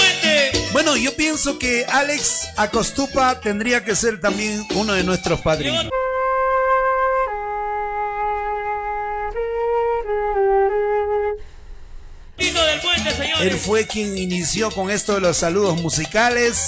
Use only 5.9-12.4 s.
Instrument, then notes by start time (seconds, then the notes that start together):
flute
5.90 C5
7.26 G#4
9.34 A#4
10.04 G#4
10.34 G4
10.69 G#4